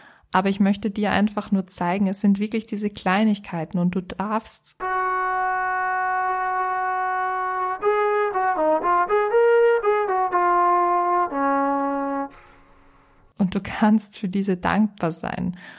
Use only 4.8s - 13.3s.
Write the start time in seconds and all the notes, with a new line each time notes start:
4.80 F#4
7.82 G#4
8.33 F#4
8.56 D#4
8.82 F4
9.08 G#4
9.30 A#4
9.82 G#4
10.07 F#4
10.31 F4
11.30 C#4